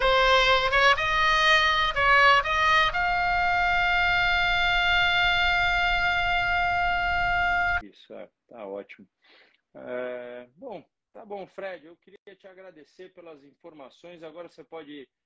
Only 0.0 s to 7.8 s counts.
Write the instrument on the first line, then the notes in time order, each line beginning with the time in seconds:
oboe
0.00 C5
0.71 C#5
0.96 D#5
1.94 C#5
2.43 D#5
2.93 F5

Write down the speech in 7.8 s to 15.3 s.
Isso, é, tá ótimo. É, bom, tá bom, Fred. Eu queria te agradecer pelas informações. Agora você pode